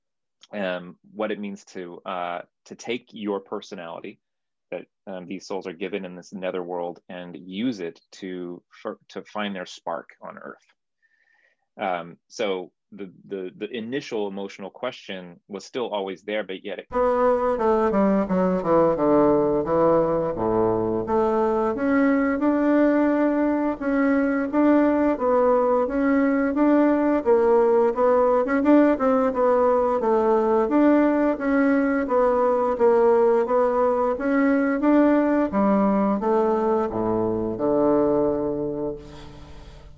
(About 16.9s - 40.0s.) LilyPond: \new Staff \with { instrumentName = "bassoon" } { \time 4/4 \tempo 4 = 87 b4 a8 g8 fis8 e8 d4 | e4 a,4 a4 cis'4 | d'2 cis'4 d'4 | b4 cis'4 d'4 ais4 |
b8. cis'16 d'8 c'8 b4 a4 | d'4 cis'4 b4 ais4 | b4 cis'4 d'4 g4 | a4 a,4 d2 | }